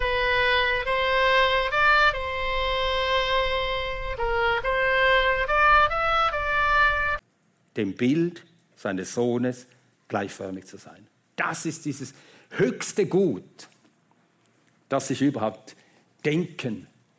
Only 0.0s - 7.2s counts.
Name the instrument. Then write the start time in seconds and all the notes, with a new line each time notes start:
oboe
0.00 B4
0.85 C5
1.71 D5
2.13 C5
4.18 A#4
4.63 C5
5.47 D5
5.89 E5
6.32 D5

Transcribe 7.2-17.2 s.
dem Bild seines Sohnes gleichförmig zu sein. Das ist dieses höchste Gut, das sich überhaupt denken